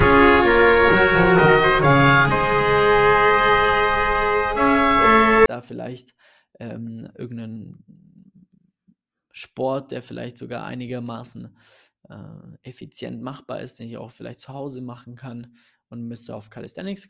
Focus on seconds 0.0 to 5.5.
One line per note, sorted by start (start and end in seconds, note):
0.00 0.43 C#4
0.00 0.90 F4
0.00 0.45 G#4
0.00 1.36 C#5
0.43 0.88 A#3
0.43 1.61 A#4
0.91 1.14 F#3
0.91 1.82 F#4
1.14 1.37 F3
1.36 1.83 D#3
1.36 1.82 D#5
1.62 1.80 C5
1.80 2.27 C#3
1.80 5.02 G#4
1.80 2.26 C#5
1.80 2.28 F5
2.27 4.55 G#3
2.27 4.57 C5
2.27 4.55 D#5
4.55 5.01 C#4
4.55 5.46 C#5
4.55 5.46 E5
5.02 5.46 A3
5.02 5.46 A4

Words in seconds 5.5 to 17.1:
da vielleicht ähm, irgendeinen Sport, der vielleicht sogar einigermaßen äh, effizient machbar ist, den ich auch vielleicht zu Hause machen kann und bist du auf Calisthenics